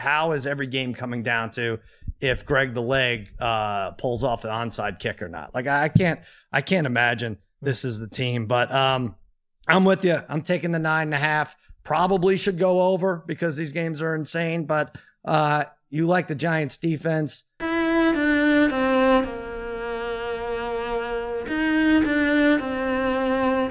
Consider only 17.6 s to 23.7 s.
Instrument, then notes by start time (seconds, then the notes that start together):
cello
17.60 E4
18.14 D4
18.70 C4
19.24 A#3
21.47 D#4
22.04 D4
22.59 C4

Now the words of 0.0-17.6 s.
How is every game coming down to if Greg the leg uh, pulls off the onside kick or not? Like I, I can't, I can't imagine this is the team. But um, I'm with you. I'm taking the nine and a half. Probably should go over because these games are insane. But uh, you like the Giants defense.